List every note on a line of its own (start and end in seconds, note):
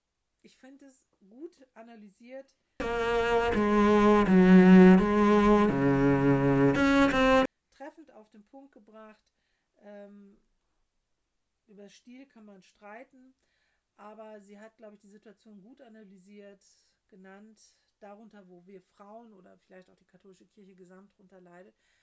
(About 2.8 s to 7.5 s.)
2.80 3.51 A#3
3.54 4.26 G#3
4.27 4.98 F#3
4.99 5.69 G#3
5.69 6.75 C#3
6.75 7.11 C#4
7.11 7.46 C4